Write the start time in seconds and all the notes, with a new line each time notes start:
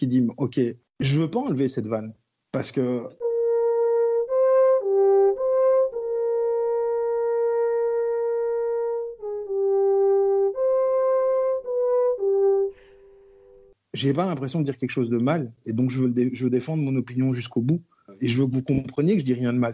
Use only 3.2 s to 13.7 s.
3.20 A#4
4.28 C5
4.81 G4
5.36 C5
5.92 A#4
9.19 G#4
9.46 G4
10.54 C5
11.64 B4
12.18 G4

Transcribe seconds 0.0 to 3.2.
dit, ok, je veux pas enlever cette vanne parce que